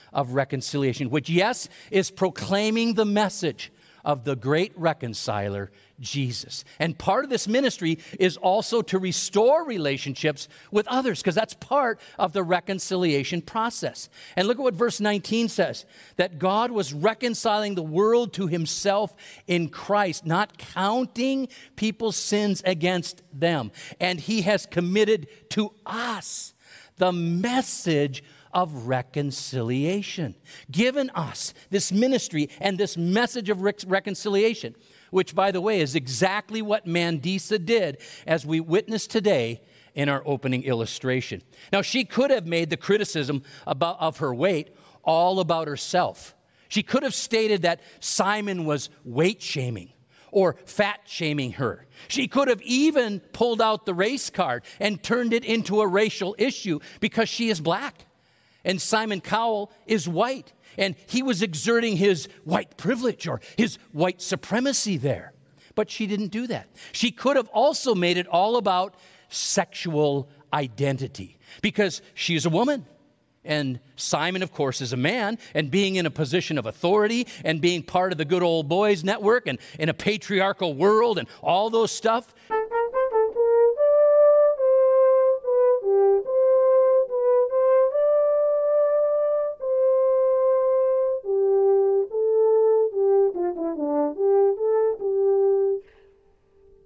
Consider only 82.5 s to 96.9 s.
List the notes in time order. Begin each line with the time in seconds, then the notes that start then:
82.50 A4
82.71 A#4
82.92 C5
83.11 A4
83.35 A#4
83.76 D5
84.57 C5
85.43 B4
85.82 G4
86.25 C5
87.08 B4
87.49 C5
87.91 D5
89.59 C5
91.24 G4
92.10 A4
92.91 G4
93.34 F4
93.55 E4
93.75 D4
94.15 G4
94.56 A4
94.99 G4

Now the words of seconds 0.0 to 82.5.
of reconciliation, which, yes, is proclaiming the message of the great reconciler, Jesus. And part of this ministry is also to restore relationships with others, because that's part of the reconciliation process. And look at what verse 19 says that God was reconciling the world to himself in Christ, not counting people's sins against them. And he has committed to us the message of reconciliation, given us this ministry and this message of reconciliation which, by the way, is exactly what Mandisa did, as we witnessed today in our opening illustration. Now, she could have made the criticism about, of her weight all about herself. She could have stated that Simon was weight shaming or fat shaming her. She could have even pulled out the race card and turned it into a racial issue because she is black and Simon Cowell is white and he was exerting his white privilege or his white supremacy there. But she didn't do that. She could have also made it all about sexual identity because she's a woman. And Simon, of course, is a man, and being in a position of authority and being part of the good old boys network and in a patriarchal world and all those stuff,